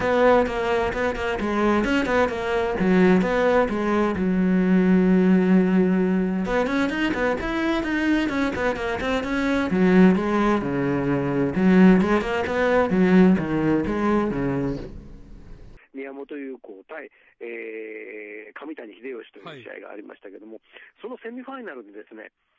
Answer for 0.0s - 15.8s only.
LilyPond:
\new Staff \with { instrumentName = "cello" } { \time 4/4 \tempo 4 = 130 b4 ais4 b8 ais8 gis4 | cis'8 b8 ais4 fis4 b4 | gis4 fis2.~ | fis2 b8 cis'8 dis'8 b8 |
e'4 dis'4 cis'8 b8 ais8 c'8 | cis'4 fis4 gis4 cis4~ | cis4 fis4 gis8 ais8 b4 | fis4 dis4 gis4 cis4 | }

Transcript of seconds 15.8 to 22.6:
宮本優子対、えー、上谷秀吉という試合がありましたけれども、はい、そのセミファイナルでですね、